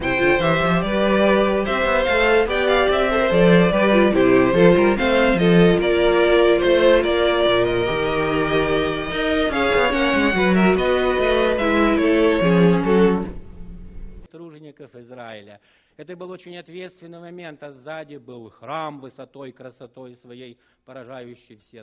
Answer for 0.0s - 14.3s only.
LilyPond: <<
  \new Staff \with { instrumentName = "violin" } { \time 4/4 \tempo 4 = 145 g''4 e''4 d''2 | e''4 f''4 g''8 f''8 e''4 | d''2 c''2 | f''4 dis''4 d''2 |
c''4 d''4. dis''4.~ | dis''2. f''4 | fis''4. e''8 dis''2 | e''4 cis''2 a'4 | }
  \new Staff \with { instrumentName = "violin" } { \time 4/4 c''2 b'2 | c''2 d''4. c''8~ | c''4 b'4 g'4 a'8 ais'8 | c''4 a'4 ais'2 |
c''4 ais'2.~ | ais'2 dis''4 cis''4~ | cis''4 b'8 ais'8 b'2~ | b'4 a'4 gis'4 fis'4 | }
  \new Staff \with { instrumentName = "viola" } { \time 4/4 e'8 f'8 g'2.~ | g'4 a'4 g'4. a'16 ais'16 | a'4 g'8 f'8 e'4 f'4 | c'4 f'2.~ |
f'2. g'4~ | g'2 ais'4 gis'4 | cis'4 fis'2. | e'2 cis'2 | }
  \new Staff \with { instrumentName = "cello" } { \time 4/4 c8 d8 e8 f8 g2 | c'8 b8 a4 b4 c'4 | f4 g4 c4 f8 g8 | a4 f4 ais2 |
a4 ais4 ais,4 dis4~ | dis2 dis'4 cis'8 b8 | ais8 gis8 fis4 b4 a4 | gis4 a4 f4 fis4 | }
>>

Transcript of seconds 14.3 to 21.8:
тружеников Израиля. Это был очень ответственный момент, а сзади был храм высотой, красотой своей, поражающий все